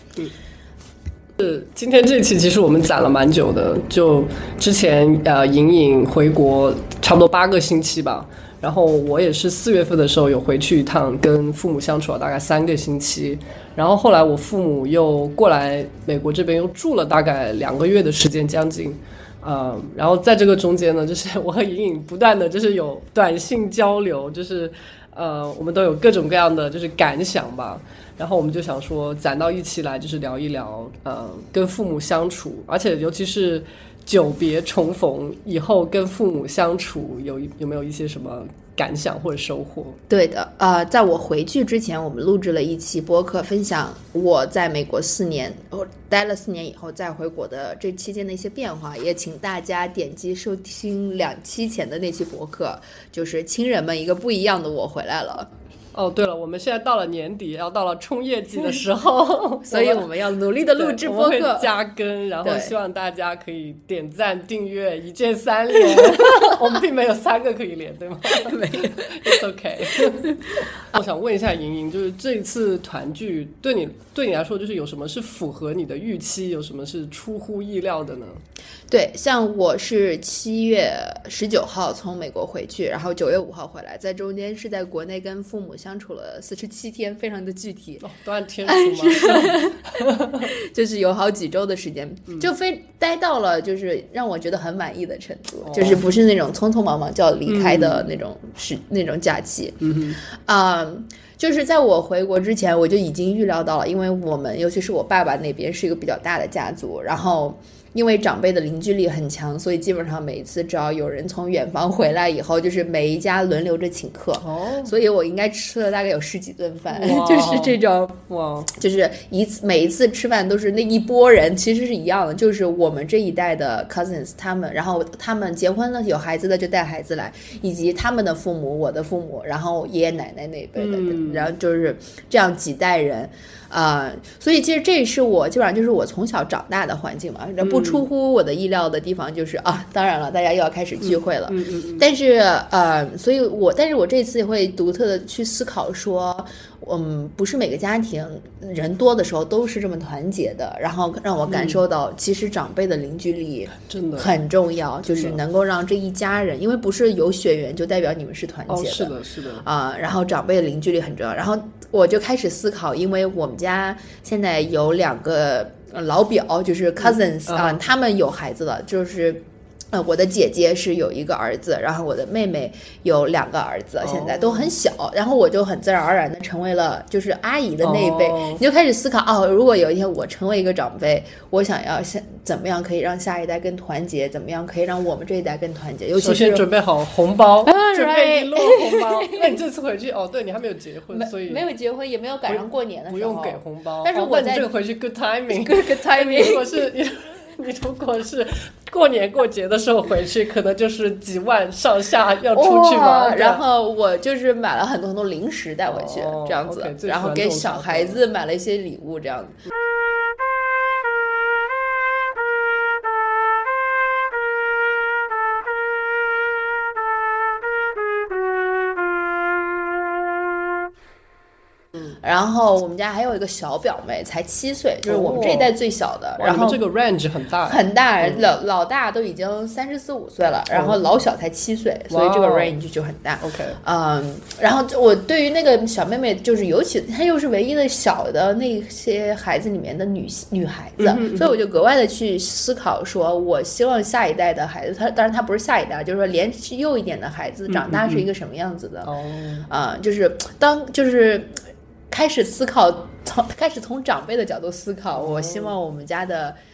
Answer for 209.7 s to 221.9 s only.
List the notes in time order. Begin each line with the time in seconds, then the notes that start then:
209.70 A#4
210.38 C5
211.03 A#4
211.68 C5
212.36 A#4
213.03 A4
213.65 C5
214.32 A#4
215.29 A4
215.65 A#4
216.95 A4
217.62 A#4
217.96 G#4
218.30 F#4
218.96 F4